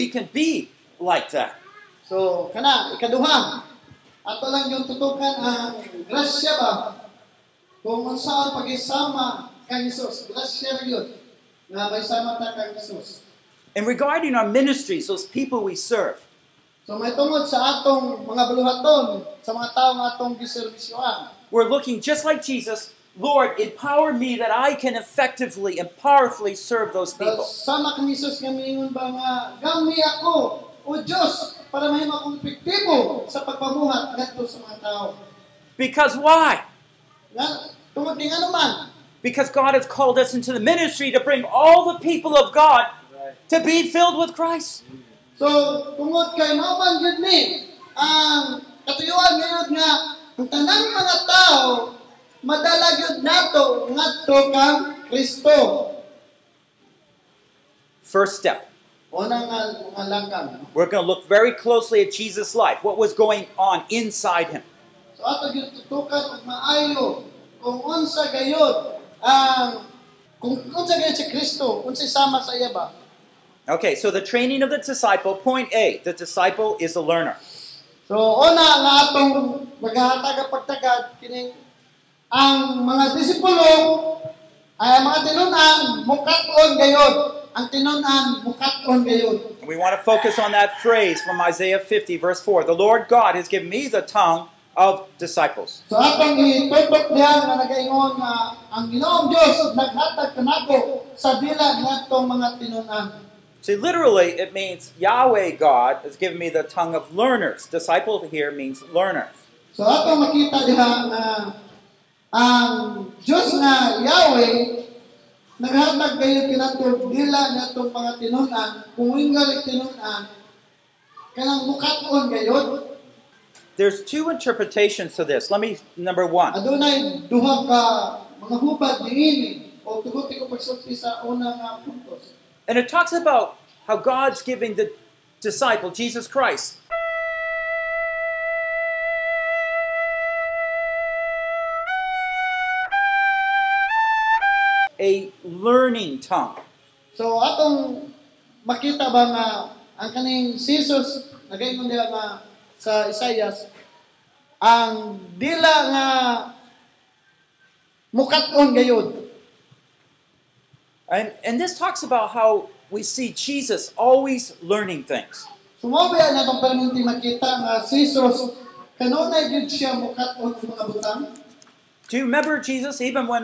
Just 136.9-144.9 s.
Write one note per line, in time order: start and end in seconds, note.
136.90 141.86 E5
141.86 142.86 F#5
142.91 143.89 G5
143.89 144.39 A5
144.40 144.87 G5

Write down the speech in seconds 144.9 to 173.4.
a learning tongue. So atong makita ba nga ang kaning Jesus nagaingon diha nga sa Isaias ang dila nga mukat-on gayud. And, and this talks about how we see Jesus always learning things. Sumobi ang atong perminti makita nga si Jesus kanunay gyud siya mukat-on mga butang. Do you remember Jesus, even when